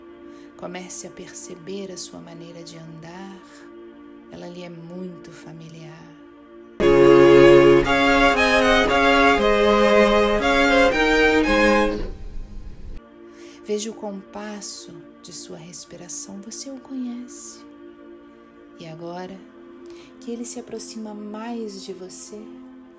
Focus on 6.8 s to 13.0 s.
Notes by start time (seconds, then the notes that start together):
6.80 C#3 F4 G#4 C#5
7.84 C#4 G#4 C#5 F5
8.32 C4 D#5 G#5
8.61 F#5
8.88 C#4 C#5 F5
9.37 G#3 C5 D#5
10.39 C#4 C#5 F5
10.68 C5
10.91 D#4 A#4 G5
11.43 G#3 C5 G#5